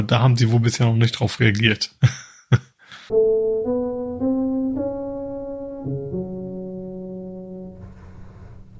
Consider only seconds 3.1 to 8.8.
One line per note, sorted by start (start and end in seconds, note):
3.10 3.65 A3
3.65 4.19 B3
4.19 4.75 C4
4.76 5.84 C#4
5.84 6.11 C#3
6.11 7.78 F#3